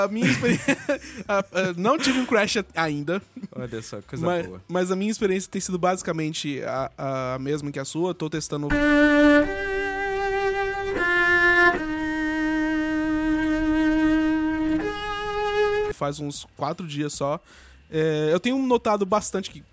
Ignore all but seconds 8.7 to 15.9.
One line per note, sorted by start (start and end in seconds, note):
8.70 9.43 D4
9.43 10.95 G4
10.98 11.73 F4
11.76 14.80 D#4
14.80 15.92 G#4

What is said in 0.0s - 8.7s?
a minha experiência. a- a- não tive um crash ainda, Olha só, coisa mas, boa. mas a minha experiência tem sido basicamente a, a mesma que a sua. Tô testando